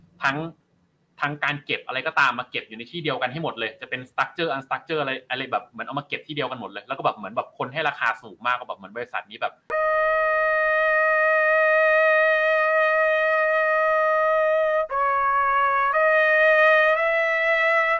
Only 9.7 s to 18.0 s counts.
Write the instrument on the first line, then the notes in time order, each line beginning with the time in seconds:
trumpet
9.70 D#5
14.89 C#5
15.93 D#5
16.96 E5